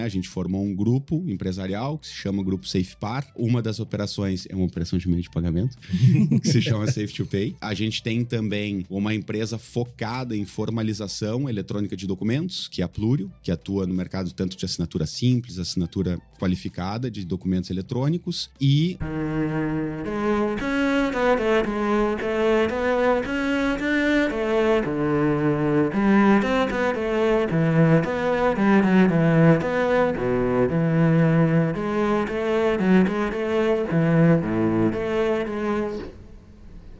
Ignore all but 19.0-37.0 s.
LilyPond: \new Staff \with { instrumentName = "cello" } { \time 4/4 \tempo 4 = 113 dis2 gis4 cis'4 | b8 a8 gis4 a4 b4 | cis'4 d'4 a4 d4~ | d4 g4 c'8 b8 a4 |
e4 b4 g8 fis8 e4 | b4 b,4 e2 | gis4 a4 fis8 gis8 a4 | e4 a,4 a4 gis4 | }